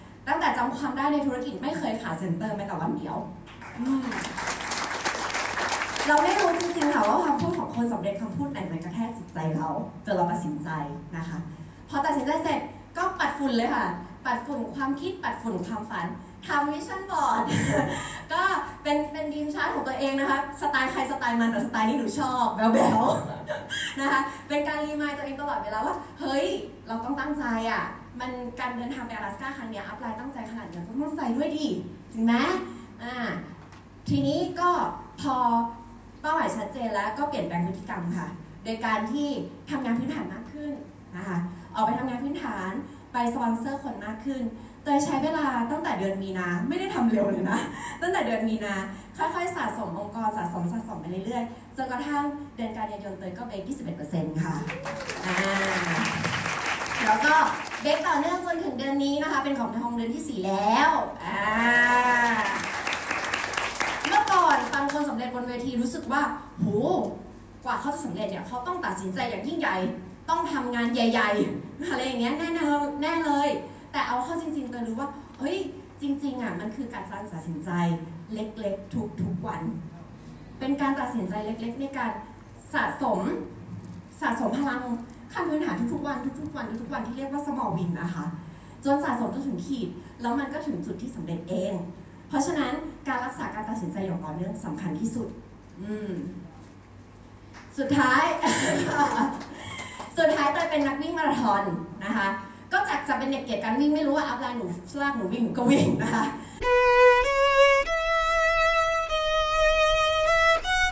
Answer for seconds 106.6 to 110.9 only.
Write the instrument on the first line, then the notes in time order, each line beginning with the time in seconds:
violin
106.62 B4
107.23 C#5
107.85 E5
109.09 D#5
110.26 E5
110.64 F#5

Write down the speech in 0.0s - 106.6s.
ตั้งแต่จำความได้ในธุรกิจไม่เคยขาด center แม้แต่วันเดียว อืมเราไม่รู้จริงๆค่ะว่าคำพูดของคนสำเร็จคำพูดไหนมันกระแทกจิตใจเราจนเราตัดสินใจนะคะพอตัดสินใจเสร็จก็ปัดฝุ่นเลยค่ะปัดฝุ่นความคิดปัดฝุ่นความฝัน ทำ vision board ก็ เป็นเป็น dream chart ของตัวเองนะคะสไตล์ใครสไตล์มันแต่สไตล์นี้หนูชอบแบ๊วๆนะคะเป็นการ remind ตัวเองตลอดเวลาว่า เฮ้ย เราต้องตั้งใจอะ มันการเดินทางไปอลาสก้าครั้งนี้ upline ตั้งใจขนาดนี้ต้องตั้งใจด้วยดิ จริงไหมอ่าทีนี้ก็พอเป้าหมายชัดเจนแล้วก็เปลี่ยนแปลงพฤติกรรมค่ะโดยการที่ทำงานพื้นฐานมากขึ้นนะคะออกไปทำงานพื้นฐานไปสปอนเซอร์คนมากขึ้นโดยใช้เวลาตั้งแต่เดือนมีนา ไม่ได้ทำเร็วเลยนะตั้งแต่เดือนมีนาค่อยๆ สะสมองค์กรสะสมสะสมไปเรื่อยๆ จนกระทั่งเดือนกันยายนเตยก็เบรก 21%ค่ะ อ่าแล้วก็ เบรกต่อเนื่องจนถึงเดือนนี้นะคะ เป็นของทองเดือนที่ 4 แล้ว อ่าเมื่อก่อนฟังคนสำเร็จบนเวทีรู้สึกว่าโหกว่าเขาจะสำเร็จเนี่ยเขาต้องตัดสินใจอย่างยิ่งใหญ่ต้องทำงานใหญ่ ๆ อะไรอย่างเงี้ยแน่นอนแน่เลยแต่เอาเข้าจริงๆเตยรู้ว่าเฮ้ยจริงๆอะมันคือการตัดสินใจเล็กๆ ทุกๆวันเป็นการตัดสินใจเล็กๆ ในการสะสมสะสมพลัง ขั้นพื้นฐานทุกๆวันทุกๆวันทุกๆวันที่เรียกว่า small win นะคะ จนสะสมจนถึงขีดแล้วมันก็ถึงจุดที่สำเร็จเองเพราะฉะนั้นการรักษาการตัดสินใจอย่างต่อเนื่องสำคัญที่สุดอืมสุดท้ายสุดท้ายเตยเป็นนักวิ่งมาราธอนนะคะ ก็จากจะเป็นเด็กเกลียดการวิ่งไม่รู้ว่า upline หนู ลากหนูวิ่งหนูก็วิ่งนะคะ